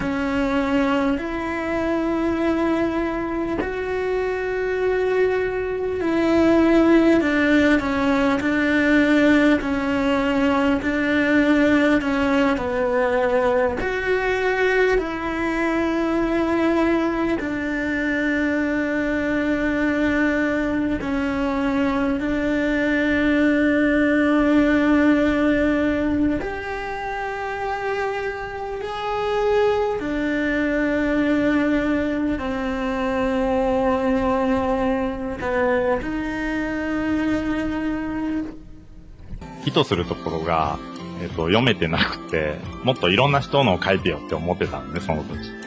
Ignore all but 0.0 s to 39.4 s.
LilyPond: \new Staff \with { instrumentName = "cello" } { \time 4/4 \tempo 4 = 50 cis'4 e'2 fis'4~ | fis'4 e'4 d'8 cis'8 d'4 | cis'4 d'4 cis'8 b4 fis'8~ | fis'8 e'2 d'4.~ |
d'4. cis'4 d'4.~ | d'2 g'2 | gis'4 d'2 c'4~ | c'4. b8 dis'2 | }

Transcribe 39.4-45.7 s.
意図するところが、えっ、と、読めてなくて、もっといろんな人のを書いてよって思ってたんで、その時。